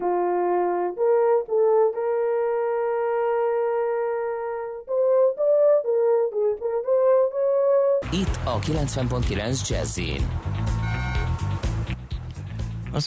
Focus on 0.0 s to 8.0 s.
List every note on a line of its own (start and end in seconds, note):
0.00 0.96 F4
0.96 1.45 A#4
1.48 1.93 A4
1.93 4.86 A#4
4.87 5.36 C5
5.37 5.84 D5
5.84 6.32 A#4
6.32 6.56 G#4
6.60 6.84 A#4
6.84 7.31 C5
7.31 8.02 C#5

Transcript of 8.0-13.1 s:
itt a 90.9 jazz azt